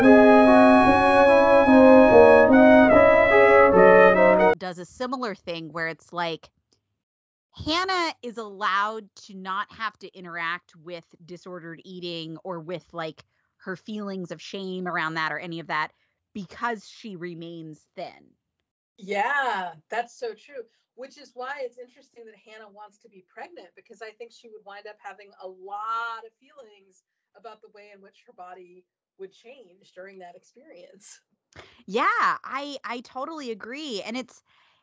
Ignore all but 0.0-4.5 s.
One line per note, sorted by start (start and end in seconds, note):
0.00 0.82 C4
0.00 0.45 G#4
0.00 0.85 D#5
0.00 2.49 G#5
0.46 1.27 F#4
0.85 1.65 C#4
0.85 1.67 C#5
1.27 1.66 E4
1.65 2.06 C4
1.65 2.90 D#4
1.65 2.08 C5
2.08 2.48 A#3
2.08 2.48 C#5
2.48 2.89 C4
2.48 3.30 D#5
2.48 2.89 F#5
2.89 3.72 C#4
2.89 3.30 E4
2.89 3.71 E5
3.30 3.71 G#4
3.30 4.15 C#5
3.71 4.53 F#3
3.71 4.12 A4
3.71 4.14 D#5
4.13 4.53 D#4
4.13 4.36 C5
4.13 4.35 E5
4.38 4.53 A#4
4.38 4.53 F#5